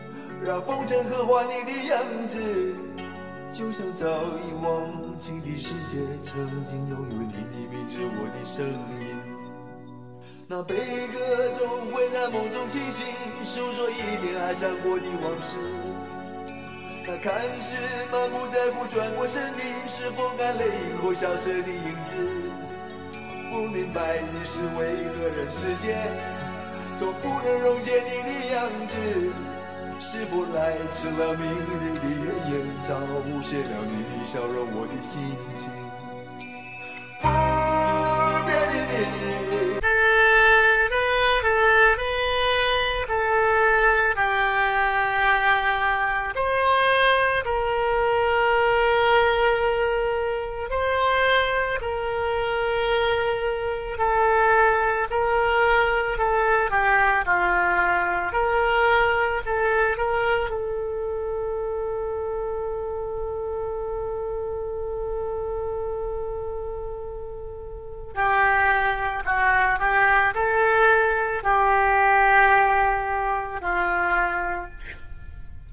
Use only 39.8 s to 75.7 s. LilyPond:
\new Staff \with { instrumentName = "oboe" } { \time 4/4 \tempo 4 = 55 a'4 b'8 a'8 b'4 a'4 | g'2 c''4 ais'4~ | ais'2 c''4 ais'4~ | ais'4 a'4 ais'4 a'8 g'8 |
f'4 ais'4 a'8 ais'8 a'4~ | a'1~ | a'2 g'4 fis'8 g'8 | a'4 g'2 f'4 | }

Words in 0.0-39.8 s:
让风尘刻画你的样子，就像早已忘情的世界，曾经拥有你的名字，我的声音。那悲歌总会在梦中清醒，诉说一点爱上过的往事。那看似满不在乎转过身的，是否干泪后消失的影子？不明白你是为何人世间总不能溶解你的样子？是否来迟了明丽的艳阳，照不谢了你的笑容，我的心情？不变的你。